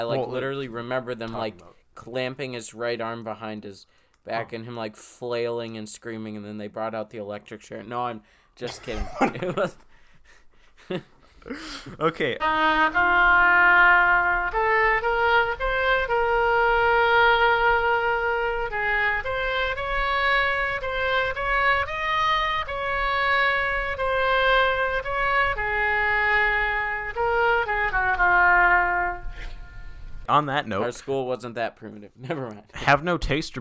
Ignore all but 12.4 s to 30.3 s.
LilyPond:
\new Staff \with { instrumentName = "oboe" } { \time 4/4 \tempo 4 = 114 dis'4 f'2. | a'4 ais'4 c''4 ais'4~ | ais'1 | gis'4 c''4 cis''2 |
c''4 cis''4 dis''4. cis''8~ | cis''2 c''2 | cis''4 gis'2. | ais'4 gis'8 fis'8 f'2 | }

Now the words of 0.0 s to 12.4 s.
like Well, literally remember them like about- clamping his right arm behind his back oh. and him like flailing and screaming, and then they brought out the electric chair. No, I'm just kidding. it was Okay,